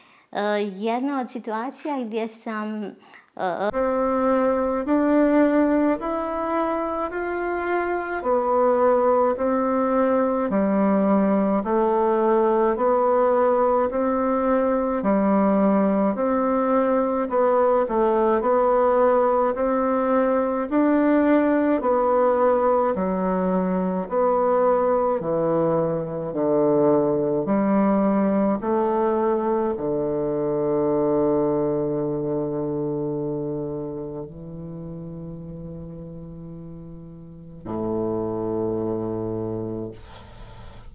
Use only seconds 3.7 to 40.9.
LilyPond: \new Staff \with { instrumentName = "bassoon" } { \time 4/4 \tempo 4 = 53 c'4 d'4 e'4 f'4 | b4 c'4 g4 a4 | b4 c'4 g4 c'4 | b8 a8 b4 c'4 d'4 |
b4 fis4 b4 e4 | d4 g4 a4 d4~ | d2. e4~ | e2 a,2 | }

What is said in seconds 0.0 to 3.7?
Eh, jedna od situacija gdje sam uh,